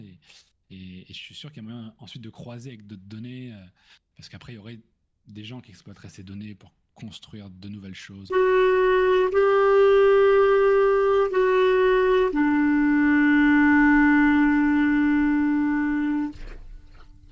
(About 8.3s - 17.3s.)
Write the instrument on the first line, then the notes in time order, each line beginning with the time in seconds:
clarinet
8.30 F#4
9.31 G4
11.30 F#4
12.31 D4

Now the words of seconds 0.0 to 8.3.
Et, et, je suis sûr qu'il y a moyen ensuite de croiser avec d'autres données, parce qu'après, il y aurait des gens qui exploiteraient ces données pour construire de nouvelles choses.